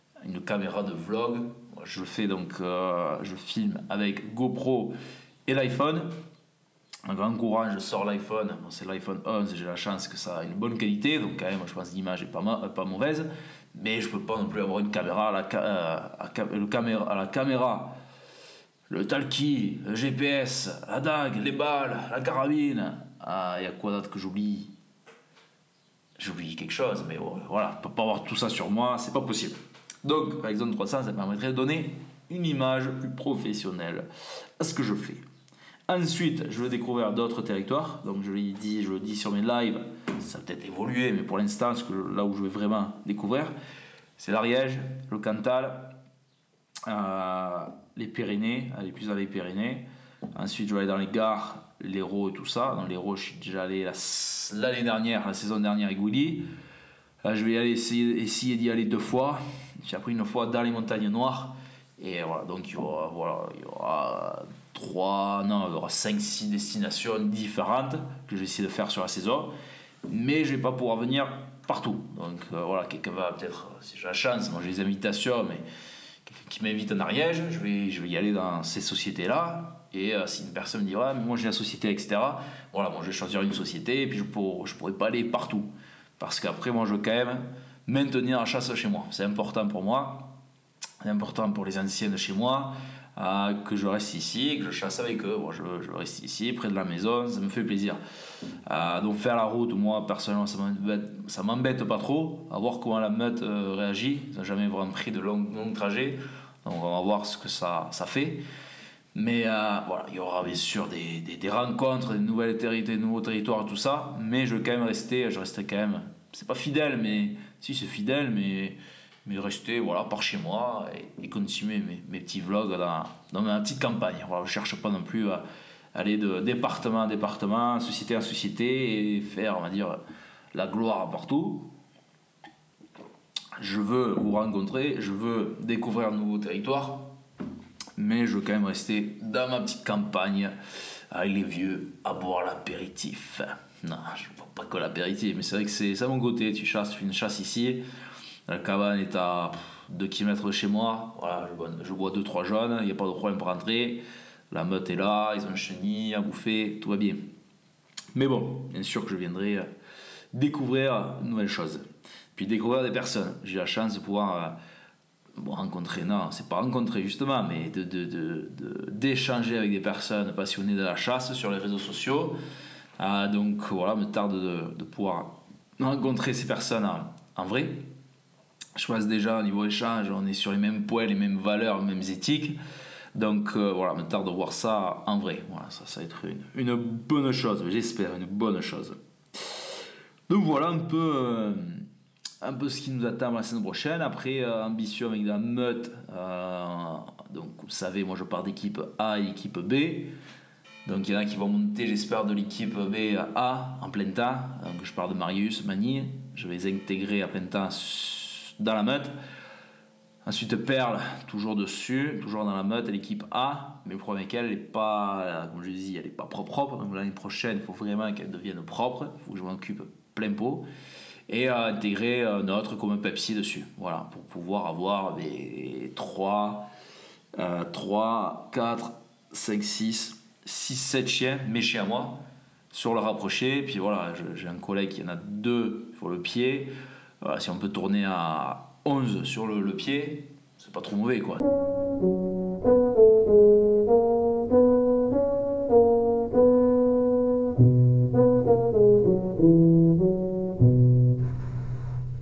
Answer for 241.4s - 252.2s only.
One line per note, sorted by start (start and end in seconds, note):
241.40 242.00 C#4
242.00 242.61 F#3
242.64 242.95 B3
242.95 243.25 A3
243.26 243.87 G#3
243.87 244.48 A#3
244.50 245.11 B3
245.11 245.69 C#4
245.69 246.30 A#3
246.33 247.55 B3
247.57 248.13 B2
248.13 248.44 B3
248.46 248.72 A#3
248.72 249.03 G#3
249.05 249.36 F#3
249.38 249.98 E3
249.98 250.59 F#3
250.59 251.20 B2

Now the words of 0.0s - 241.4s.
une caméra de vlog. Je fais donc, euh, je filme avec GoPro et l'iPhone. Un grand courant, je sors l'iPhone. c'est l'iPhone 11, j'ai la chance que ça a une bonne qualité, donc quand même, je pense que l'image est pas, mauvaise. Mais je peux pas non plus avoir une caméra à la, euh, le caméra, la caméra le talkie, le GPS, la dague, les balles, la carabine. Ah, il y a quoi d'autre que j'oublie? J'oublie quelque chose, mais voilà, je peux pas avoir tout ça sur moi, c'est pas possible. Donc, avec Zone 300, ça permettrait de donner une image plus professionnelle à ce que je fais. Ensuite, je veux découvrir d'autres territoires. Donc, je l'ai dit, je le dis sur mes lives, ça peut-être évolué, mais pour l'instant, là où je vais vraiment découvrir, c'est l'Ariège, le Cantal, euh, les Pyrénées, aller plus dans les Pyrénées. Ensuite, je vais aller dans les gares, l'Hérault et tout ça. Dans l'Hérault, je suis déjà allé l'année dernière, la saison dernière avec Willy. Là, je vais aller essayer, d'y aller deux fois. J'ai appris une fois dans les montagnes noires. Et voilà, donc il y aura, voilà, il y aura 3, non, il y aura 5-6 destinations différentes que je vais essayer de faire sur la saison. Mais je vais pas pouvoir venir partout. Donc euh, voilà, quelqu'un va peut-être, si j'ai la chance, moi j'ai des invitations, mais quelqu'un qui m'invite en Ariège, je vais, je vais y aller dans ces sociétés-là. Et euh, si une personne dit, moi j'ai la société, etc., voilà, je vais choisir une société et puis je ne pourrai pas aller partout. Parce qu'après, moi je veux quand même maintenir la chasse chez moi. C'est important pour moi, c'est important pour les anciens de chez moi. Euh, que je reste ici, que je chasse avec eux. Je, reste ici, près de la maison, ça me fait plaisir. Euh, donc faire la route, moi personnellement, ça m'embête pas trop. À voir comment la meute réagit. Ils n'ont jamais vraiment pris de longs, longs, trajets. Donc on va voir ce que ça fait. Mais voilà, il y aura bien sûr des, des, rencontres, des, nouvelles des nouveaux territoires, tout ça. Mais je vais quand même rester, je resterai quand même, c'est pas fidèle, mais si c'est fidèle, mais mais rester voilà, par chez moi et, continuer mes, mes, petits vlogs dans, dans, ma petite campagne. Voilà, je cherche pas non plus à aller de département en département, société en société et faire, on va dire, la gloire partout. Je veux vous rencontrer, je veux découvrir un nouveau territoire, mais je veux quand même rester dans ma petite campagne avec les vieux à boire l'apéritif. Non, je ne vois pas que l'apéritif, mais c'est vrai que c'est à mon côté. Tu chasses, tu fais une chasse ici, la cabane est à 2 km de chez moi. Voilà, je bois 2-3 jaunes, il n'y a pas de problème pour rentrer. La meute est là, ils ont une chenille à bouffer, tout va bien. Mais bon, bien sûr que je viendrai euh, découvrir de nouvelles choses. Puis découvrir des personnes. J'ai la chance de pouvoir euh, rencontrer, non, c'est pas rencontrer justement, mais d'échanger avec des personnes passionnées de la chasse sur les réseaux sociaux. Euh, donc voilà, me tarde de, pouvoir rencontrer ces personnes en vrai je pense déjà au niveau échange, on est sur les mêmes points, les mêmes valeurs, les mêmes éthiques. Donc euh, voilà, me tarde de voir ça en vrai. Voilà, ça, ça va être une, bonne chose, j'espère, une bonne chose. Donc voilà un peu, euh, un peu ce qui nous attend la semaine prochaine. Après, euh, avec la meute. donc vous savez, moi je pars d'équipe A et équipe B. Donc il y en a qui vont monter, j'espère, de l'équipe B à A en plein temps. Donc je pars de Marius, Mani. Je vais les intégrer à plein temps dans la meute. Ensuite, Perle, toujours dessus, toujours dans la meute, l'équipe A. Mais le problème est qu'elle n'est pas, comme je dis, elle n'est pas propre, propre. Donc l'année prochaine, il faut vraiment qu'elle devienne propre. Il faut que je m'en occupe plein pot. Et euh, intégrer euh, notre comme un Pepsi dessus. Voilà, pour pouvoir avoir des 3, 3 4, 5, 6, 6, 7 chiens, mes chiens à moi, sur le rapproché. Puis voilà, j'ai un collègue qui en a deux sur le pied si on peut tourner à 11 sur le, pied, c'est pas trop mauvais quoi.